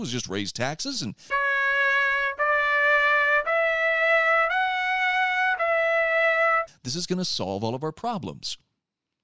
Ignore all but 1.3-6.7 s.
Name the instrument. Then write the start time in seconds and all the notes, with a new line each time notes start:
trumpet
1.30 C#5
2.38 D5
3.45 E5
4.49 F#5
5.58 E5